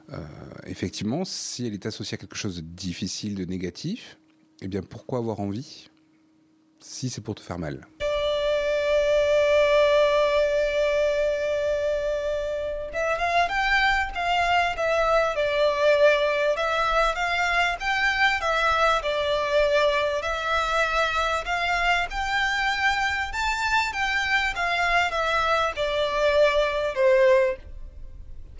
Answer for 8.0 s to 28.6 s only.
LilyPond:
\new Staff \with { instrumentName = "violin" } { \time 4/4 \tempo 4 = 98 d''1~ | d''1 | e''8 f''8 g''4 f''4 e''4 | d''2 e''4 f''4 |
g''4 e''4 d''2 | e''2 f''4 g''4~ | g''4 a''4 g''4 f''4 | e''4 d''2 c''4 | }